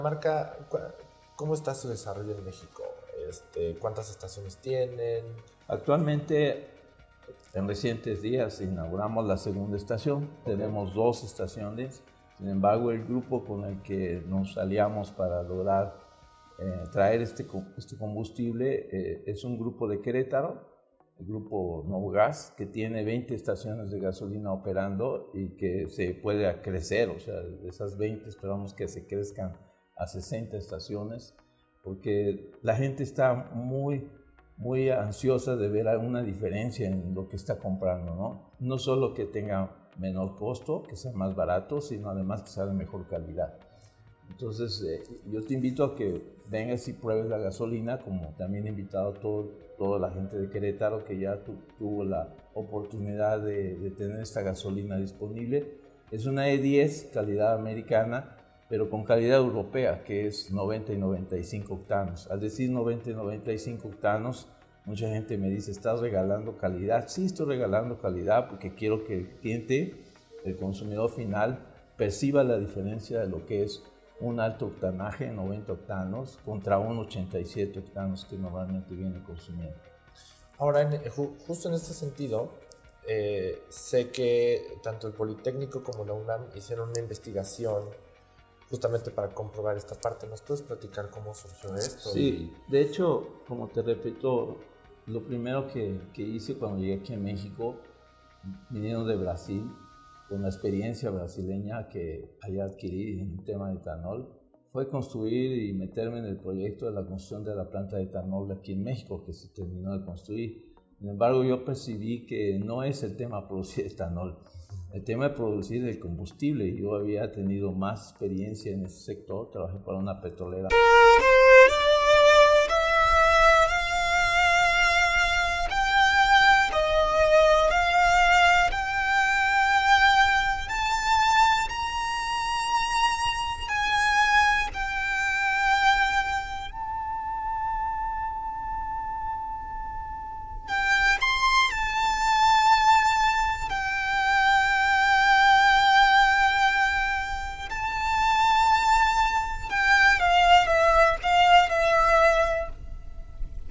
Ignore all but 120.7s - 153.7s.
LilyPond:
\new Staff \with { instrumentName = "violin" } { \time 4/4 \tempo 4 = 60 ais'8 c''8 d''4 e''4 f''4~ | f''4 g''4 dis''4 f''4 | g''2 a''4 ais''4~ | ais''4 gis''4 g''2 |
a''1 | g''8 c'''8 a''2 g''4~ | g''2. a''4~ | a''4 g''8 f''8 e''8 f''8 e''4 | }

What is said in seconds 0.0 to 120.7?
marca, ¿cómo está su desarrollo en México? Este, ¿Cuántas estaciones tienen? Actualmente, en recientes días, inauguramos la segunda estación. Okay. Tenemos dos estaciones. Sin embargo, el grupo con el que nos aliamos para lograr eh, traer este, este combustible eh, es un grupo de Querétaro, el grupo Novo Gas, que tiene 20 estaciones de gasolina operando y que se puede crecer, o sea, de esas 20 esperamos que se crezcan a 60 estaciones, porque la gente está muy, muy ansiosa de ver alguna diferencia en lo que está comprando, ¿no? No solo que tenga menor costo, que sea más barato, sino además que sea de mejor calidad. Entonces, eh, yo te invito a que vengas y pruebes la gasolina, como también he invitado a todo, toda la gente de Querétaro que ya tu, tuvo la oportunidad de, de, tener esta gasolina disponible. Es una E10 calidad americana, pero con calidad europea, que es 90 y 95 octanos. Al decir 90 y 95 octanos, mucha gente me dice, ¿estás regalando calidad? Sí, estoy regalando calidad porque quiero que el cliente, el consumidor final, perciba la diferencia de lo que es un alto octanaje, 90 octanos, contra un 87 octanos que normalmente viene consumiendo. Ahora, en, justo en este sentido, eh, sé que tanto el Politécnico como la UNAM hicieron una investigación justamente para comprobar esta parte. ¿Nos puedes platicar cómo surgió esto? Sí, de hecho, como te repito, lo primero que, que hice cuando llegué aquí a México, viniendo de Brasil, con la experiencia brasileña que haya adquirí en el tema de etanol, fue construir y meterme en el proyecto de la construcción de la planta de etanol aquí en México, que se terminó de construir. Sin embargo, yo percibí que no es el tema producir etanol, el tema de producir el combustible. Yo había tenido más experiencia en ese sector, trabajé para una petrolera